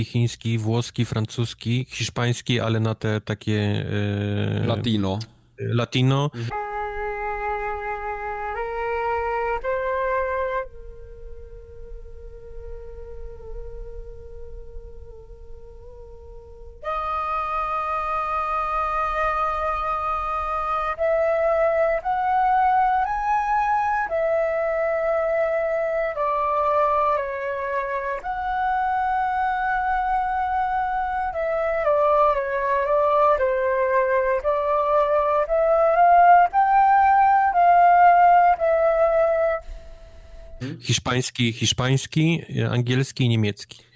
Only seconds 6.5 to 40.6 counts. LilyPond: \new Staff \with { instrumentName = "flute" } { \time 4/4 \tempo 4 = 58 gis'2 ais'4 c''4 | ais'1~ | ais'2 dis''2~ | dis''2 e''4 fis''4 |
gis''4 e''2 d''4 | cis''4 fis''2. | e''8 d''8 cis''8 d''8 c''4 d''4 | e''8 f''8 g''4 f''4 e''4 | }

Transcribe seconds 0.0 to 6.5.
chiński, włoski, francuski, hiszpański, ale na te takie... E, Latino. Latino,